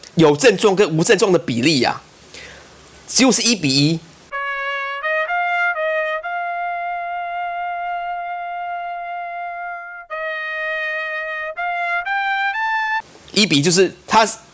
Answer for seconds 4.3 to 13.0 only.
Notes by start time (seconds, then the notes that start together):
4.31 C#5
5.02 D#5
5.27 F5
5.74 D#5
6.22 F5
10.09 D#5
11.56 F5
12.05 G5
12.53 A5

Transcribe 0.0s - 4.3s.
有症状跟无症状的比例呀、啊，几乎是一比一，